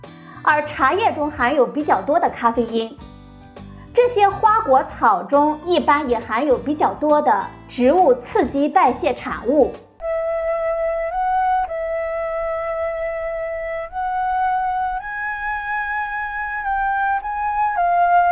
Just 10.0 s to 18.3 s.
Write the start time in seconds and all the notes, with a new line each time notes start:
10.00 E5
11.11 F#5
11.67 E5
13.89 F#5
14.99 G#5
16.64 G5
17.22 G#5
17.76 F5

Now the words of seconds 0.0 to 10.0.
而茶叶中含有比较多的咖啡因。这些花果草中一般也含有比较多的植物刺激代谢产物，